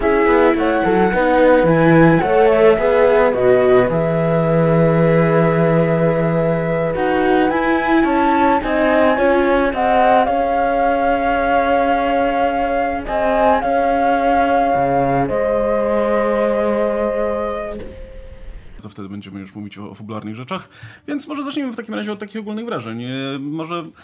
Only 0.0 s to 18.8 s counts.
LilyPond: <<
  \new Staff \with { instrumentName = "flute" } { \time 4/4 \tempo 4 = 108 e''4 fis''2 gis''4 | fis''8 e''4. dis''4 e''4~ | e''1~ | e''8 fis''4 gis''4 a''4 gis''8~ |
gis''4. fis''4 f''4.~ | f''2.~ f''8 gis''8~ | gis''8 f''2. dis''8~ | dis''1 | }
  \new Staff \with { instrumentName = "horn" } { \time 4/4 gis'4 cis''8 a'8 b'2 | cis''4 b'2.~ | b'1~ | b'2~ b'8 cis''4 dis''8~ |
dis''8 cis''4 dis''4 cis''4.~ | cis''2.~ cis''8 dis''8~ | dis''8 cis''2. c''8~ | c''1 | }
  \new Staff \with { instrumentName = "viola" } { \time 4/4 e'2 dis'4 e'4 | a'4 gis'4 fis'4 gis'4~ | gis'1~ | gis'8 fis'4 e'2 dis'8~ |
dis'8 f'4 gis'2~ gis'8~ | gis'1~ | gis'1~ | gis'1 | }
  \new Staff \with { instrumentName = "cello" } { \time 4/4 cis'8 b8 a8 fis8 b4 e4 | a4 b4 b,4 e4~ | e1~ | e8 dis'4 e'4 cis'4 c'8~ |
c'8 cis'4 c'4 cis'4.~ | cis'2.~ cis'8 c'8~ | c'8 cis'2 cis4 gis8~ | gis1 | }
>>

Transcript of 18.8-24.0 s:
to wtedy będziemy już mówić o, o fabularnych rzeczach. Więc może zacznijmy w takim razie od takich ogólnych wrażeń. Może,